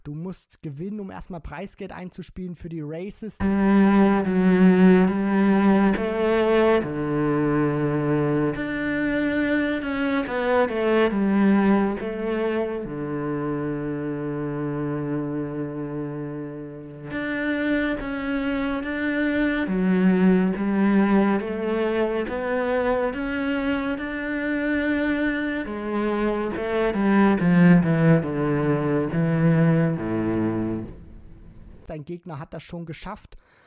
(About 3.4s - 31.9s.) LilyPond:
\new Staff \with { instrumentName = "cello" } { \time 4/4 \tempo 4 = 70 g4 fis4 g4 a4 | d2 d'4. cis'8 | b8 a8 g4 a4 d4~ | d1 |
d'4 cis'4 d'4 fis4 | g4 a4 b4 cis'4 | d'2 gis4 a8 g8 | f8 e8 d4 e4 a,4 | }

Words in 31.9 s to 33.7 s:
Dein Gegner hat das schon geschafft.